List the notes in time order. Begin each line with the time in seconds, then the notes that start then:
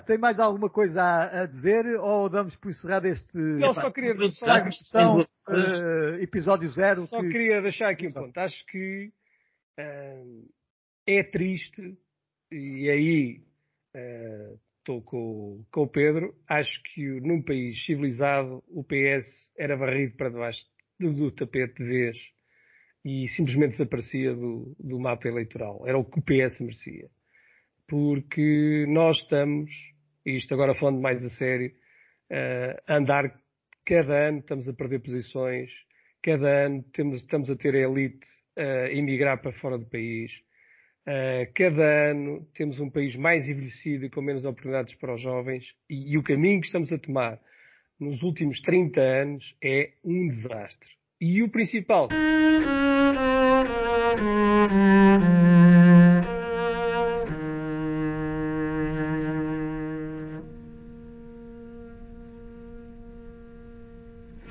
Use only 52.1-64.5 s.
52.10 D#4
52.64 C#4
53.14 C4
53.66 A#3
54.19 G#3
54.69 G3
55.19 F3
56.23 A#3
57.29 D#3
60.39 A#3